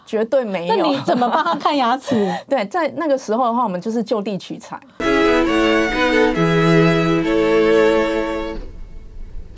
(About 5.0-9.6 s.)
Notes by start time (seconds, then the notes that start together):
5.00 C#4 E4 G#4 E5
5.25 B3
5.44 A3 C#5 F#5
5.90 B3 D#4 B4
6.10 A4
6.34 E3 E4 G#4 E5
7.22 A3 A4 C#5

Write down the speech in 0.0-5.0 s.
绝对没有。那你怎么帮他看牙齿？对，在那个时候的话，我们就是就地取材。